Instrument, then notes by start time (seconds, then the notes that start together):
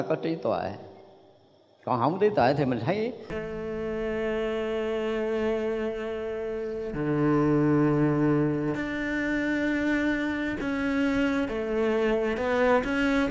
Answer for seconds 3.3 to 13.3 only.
cello
3.30 A3
6.93 D3
8.74 D4
10.60 C#4
11.48 A3
12.37 B3
12.84 C#4